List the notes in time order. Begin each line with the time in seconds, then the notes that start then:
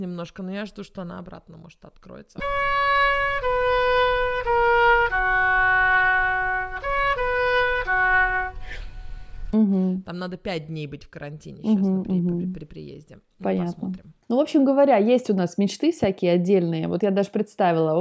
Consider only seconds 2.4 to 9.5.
2.40 C#5
3.41 B4
4.45 A#4
5.10 F#4
6.82 C#5
7.16 B4
7.85 F#4